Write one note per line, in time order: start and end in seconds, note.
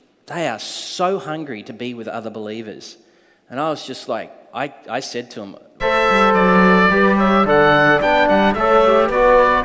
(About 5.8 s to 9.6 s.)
5.80 6.08 A3
5.80 6.90 A4
5.80 6.87 C5
5.80 6.33 E5
6.09 6.33 G3
6.33 6.88 F#3
6.33 7.16 D5
6.90 7.44 G3
6.90 7.45 G4
6.90 7.17 B4
7.17 7.45 C#5
7.17 7.46 E5
7.44 7.99 D3
7.44 8.00 A4
7.44 8.56 D5
7.44 8.01 F#5
8.01 8.29 B3
8.01 8.56 D4
8.01 8.28 G5
8.28 8.54 G3
8.28 8.54 F#5
8.54 9.09 A3
8.54 8.85 A4
8.54 9.07 C#5
8.54 9.09 E5
8.86 9.13 G4
9.07 9.64 B3
9.07 9.62 B4
9.07 9.64 D5
9.13 9.64 F#4